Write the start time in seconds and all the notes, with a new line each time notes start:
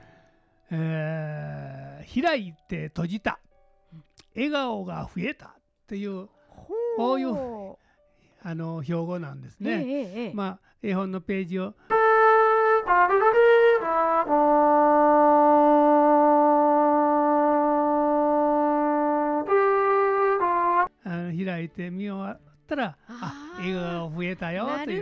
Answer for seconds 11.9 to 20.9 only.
11.90 A4
12.87 F4
13.09 G4
13.20 A4
13.33 A#4
13.80 E4
14.26 D4
19.47 G4
20.40 F4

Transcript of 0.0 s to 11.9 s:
えー開いて閉じた。笑顔が増えたっていうほこういうあの標語なんですね。えええまあ絵本のページを